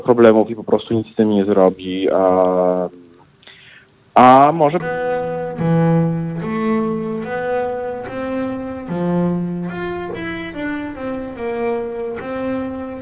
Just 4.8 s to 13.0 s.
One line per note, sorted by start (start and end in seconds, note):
4.80 5.59 B3
5.59 6.41 E3
6.42 7.24 A3
7.24 8.06 B3
8.07 8.88 C4
8.88 9.69 F3
9.69 10.10 F4
10.14 10.54 E4
10.54 10.95 D4
10.95 11.36 C4
11.36 12.18 A#3
12.19 13.01 C4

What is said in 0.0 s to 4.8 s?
problemów i po prostu nic z tym nie zrobi, a, a może